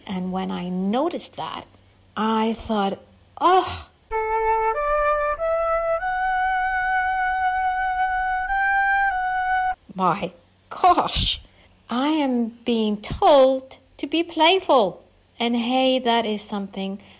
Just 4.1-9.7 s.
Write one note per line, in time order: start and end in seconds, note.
4.11 4.73 A4
4.74 5.36 D5
5.37 5.99 E5
5.99 8.48 F#5
8.48 9.10 G5
9.10 9.72 F#5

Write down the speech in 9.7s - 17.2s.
my gosh, I am being told to be playful. And hey, that is something